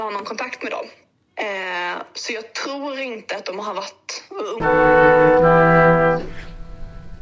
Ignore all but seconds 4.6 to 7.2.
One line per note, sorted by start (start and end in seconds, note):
4.60 5.39 D#3
4.60 6.21 B3
4.60 5.41 F#4
4.60 5.39 A4
5.39 6.18 E3
5.39 6.20 E4
5.39 6.22 G4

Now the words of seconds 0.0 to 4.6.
ha någon kontakt med dem. Eh, så jag tror inte att de har varit och